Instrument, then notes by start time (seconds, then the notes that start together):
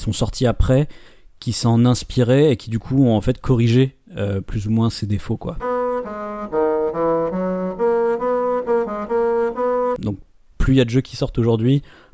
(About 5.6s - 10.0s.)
bassoon
5.60 B3
6.04 G#3
6.51 D#3
6.92 E3
7.31 F#3
7.78 A#3
8.18 B3
8.66 A#3
8.85 G#3
9.08 A#3
9.54 B3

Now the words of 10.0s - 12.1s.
Donc plus il y a de jeux qui sortent aujourd'hui,